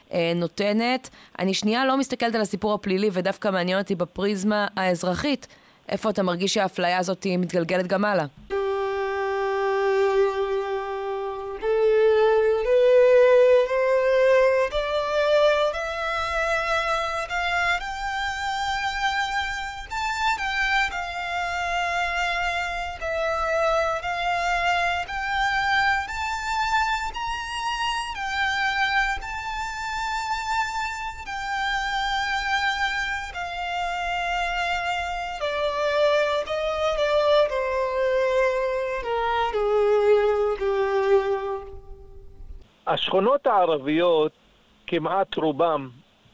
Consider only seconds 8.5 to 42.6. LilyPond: \new Staff \with { instrumentName = "violin" } { \time 4/4 \tempo 4 = 58 g'2. a'4 | b'4 c''4 d''4 e''4~ | e''8 f''8 g''2 a''8 g''8 | f''2 e''4 f''4 |
g''4 a''4 ais''4 g''4 | a''2 g''2 | f''2 d''4 dis''8 d''8 | c''4. ais'8 gis'4 g'4 | }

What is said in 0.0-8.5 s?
נותנת. אני שנייה לא מסתכלת על הסיפור הפלילי ודווקא מעניין אותי בפריזמה האזרחית. איפה אתה מרגיש שהאפליה הזאת מתגלגלת גם הלאה?